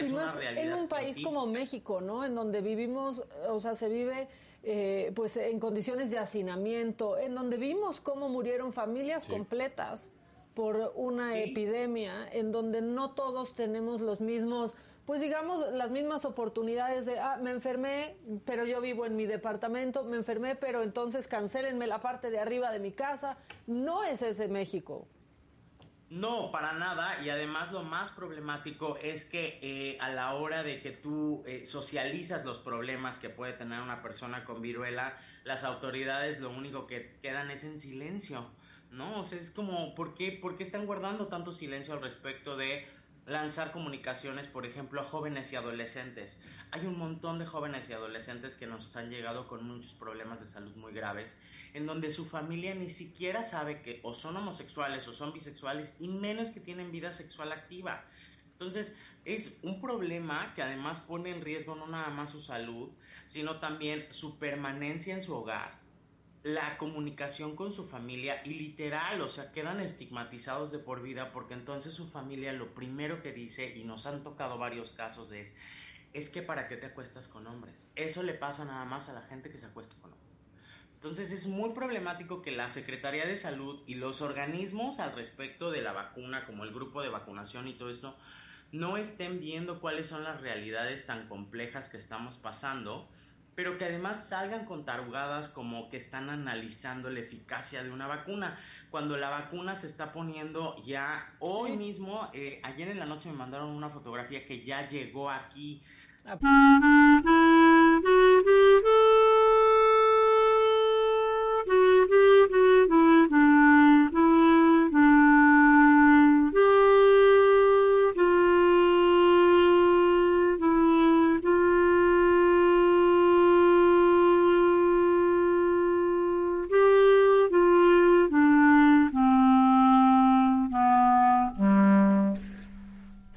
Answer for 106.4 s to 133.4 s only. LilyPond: \new Staff \with { instrumentName = "clarinet" } { \time 4/4 \tempo 4 = 74 cis'8 d'8 e'4 fis'8 g'8 a'4~ | a'2~ a'8 fis'8 g'8 fis'8 | e'8 d'4 e'4 d'4.~ | d'8 g'2 f'4.~ |
f'4. e'4 f'4.~ | f'1~ | f'4 g'4 f'4 d'4 | c'2 b4 g4 | }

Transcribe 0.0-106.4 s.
es una realidad. En un país como México, ¿no? En donde vivimos, o sea, se vive eh, pues en condiciones de hacinamiento, en donde vimos cómo murieron familias completas por una epidemia, en donde no todos tenemos los mismos pues digamos, las mismas oportunidades de, ah, me enfermé, pero yo vivo en mi departamento, me enfermé, pero entonces cancelenme la parte de arriba de mi casa. No es ese México. No, para nada. Y además lo más problemático es que eh, a la hora de que tú eh, socializas los problemas que puede tener una persona con viruela, las autoridades lo único que quedan es en silencio. ¿No? O sea, es como, ¿por qué, ¿por qué están guardando tanto silencio al respecto de lanzar comunicaciones, por ejemplo, a jóvenes y adolescentes. Hay un montón de jóvenes y adolescentes que nos han llegado con muchos problemas de salud muy graves, en donde su familia ni siquiera sabe que o son homosexuales o son bisexuales y menos que tienen vida sexual activa. Entonces, es un problema que además pone en riesgo no nada más su salud, sino también su permanencia en su hogar la comunicación con su familia y literal, o sea, quedan estigmatizados de por vida porque entonces su familia lo primero que dice, y nos han tocado varios casos, es, es que para qué te acuestas con hombres. Eso le pasa nada más a la gente que se acuesta con hombres. Entonces es muy problemático que la Secretaría de Salud y los organismos al respecto de la vacuna, como el grupo de vacunación y todo esto, no estén viendo cuáles son las realidades tan complejas que estamos pasando pero que además salgan con tarugadas como que están analizando la eficacia de una vacuna, cuando la vacuna se está poniendo ya hoy mismo, eh, ayer en la noche me mandaron una fotografía que ya llegó aquí a